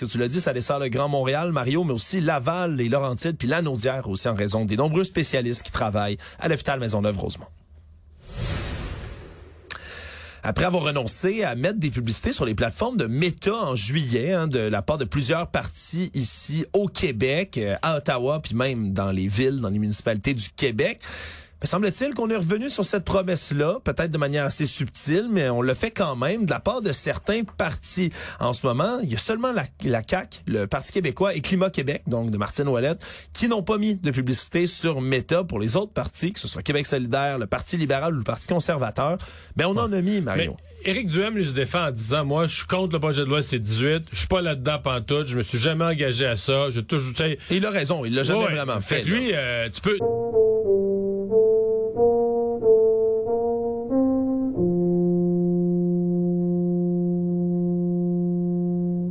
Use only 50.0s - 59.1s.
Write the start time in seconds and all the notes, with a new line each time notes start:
50.00 A#3
50.31 A3
50.64 G3
51.29 A3
51.96 A#3
52.61 A3
53.25 A#3
53.89 C4
54.57 F3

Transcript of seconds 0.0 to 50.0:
que tu l'as dit, ça dessert le Grand Montréal, Mario, mais aussi Laval, les Laurentides, puis la Naudière aussi en raison des nombreux spécialistes qui travaillent à l'hôpital Maisonneuve-Rosemont. Après avoir renoncé à mettre des publicités sur les plateformes de Meta en juillet, hein, de la part de plusieurs partis ici au Québec, euh, à Ottawa, puis même dans les villes, dans les municipalités du Québec, me semble-t-il qu'on est revenu sur cette promesse-là, peut-être de manière assez subtile, mais on le fait quand même de la part de certains partis. En ce moment, il y a seulement la, la CAQ, le Parti québécois et Climat Québec, donc de Martine Ouellette, qui n'ont pas mis de publicité sur Meta pour les autres partis, que ce soit Québec solidaire, le Parti libéral ou le Parti conservateur. Ben, on en a mis, Mais Mario. Éric Duhem lui se défend en disant moi je suis contre le projet de loi C18, je suis pas là-dedans pantoute, je me suis jamais engagé à ça, je toujours il a raison, il l'a jamais Ouais, vraiment fait. que lui, euh, tu peux